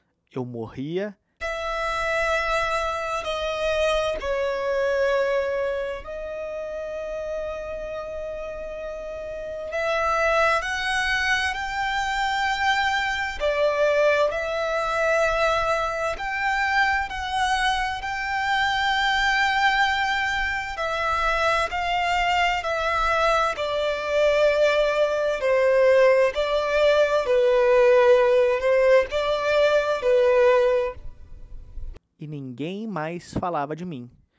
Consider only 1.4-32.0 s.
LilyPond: \new Staff \with { instrumentName = "violin" } { \time 4/4 \tempo 4 = 65 e''2 dis''4 cis''4~ | cis''4 dis''2.~ | dis''4 e''4 fis''4 g''4~ | g''4 d''4 e''2 |
g''4 fis''4 g''2~ | g''4 e''4 f''4 e''4 | d''2 c''4 d''4 | b'4. c''8 d''4 b'4 | }